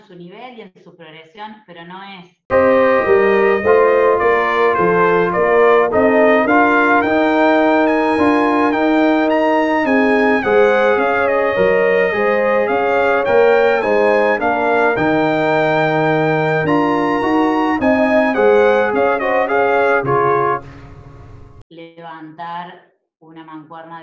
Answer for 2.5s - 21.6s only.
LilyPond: <<
  \new Staff \with { instrumentName = "trumpet" } { \time 4/4 \tempo 4 = 106 dis''2. d''4 | c''4 d''4 dis''4 f''4 | g''4. gis''4. g''4 | ais''4 gis''4 fis''4 f''8 dis''8~ |
dis''2 f''4 g''4 | gis''4 f''4 g''2~ | g''4 ais''2 gis''4 | fis''4 f''8 dis''8 f''4 cis''4 | }
  \new Staff \with { instrumentName = "horn" } { \time 4/4 c''4 ais'4 c''4 ais'4 | a'4 ais'4 a'4 ais'4~ | ais'1~ | ais'4 gis'4 c''4 cis''4~ |
cis''4 c''4 cis''2 | c''4 ais'2.~ | ais'2. dis''4 | c''4 cis''8 c''8 cis''4 gis'4 | }
  \new Staff \with { instrumentName = "trombone" } { \time 4/4 g'2 f'2~ | f'2 dis'4 f'4 | dis'2 f'4 dis'4~ | dis'2 gis'2 |
ais'4 gis'2 ais'4 | dis'4 d'4 dis'2~ | dis'4 f'4 fis'4 dis'4 | gis'4. fis'8 gis'4 f'4 | }
  \new Staff \with { instrumentName = "tuba" } { \time 4/4 c'4 g4 a4 ais4 | f4 ais4 c'4 d'4 | dis'2 d'4 dis'4~ | dis'4 c'4 gis4 cis'4 |
fis4 gis4 cis'4 ais4 | gis4 ais4 dis2~ | dis4 d'4 dis'4 c'4 | gis4 cis'2 cis4 | }
>>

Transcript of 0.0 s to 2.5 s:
su nivel y en su progresión, pero no es